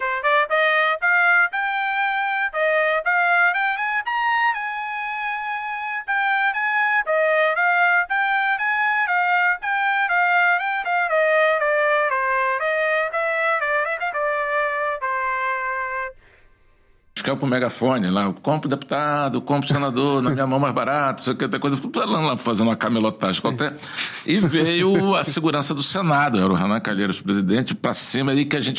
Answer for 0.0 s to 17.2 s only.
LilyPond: \new Staff \with { instrumentName = "trumpet" } { \time 4/4 \tempo 4 = 119 c''8 d''8 dis''4 f''4 g''4~ | g''4 dis''4 f''4 g''8 gis''8 | ais''4 gis''2. | g''4 gis''4 dis''4 f''4 |
g''4 gis''4 f''4 g''4 | f''4 g''8 f''8 dis''4 d''4 | c''4 dis''4 e''4 d''8 e''16 f''16 | d''4.~ d''16 c''2~ c''16 | }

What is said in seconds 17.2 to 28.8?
ficava com o megafone lá, compra o deputado, compra o senador, na minha mão mais barato, sei o que, tem coisa, falando lá, fazendo uma camelotagem qualquer. E veio a segurança do Senado, era o Renan Calheiros presidente, pra cima aí que a gente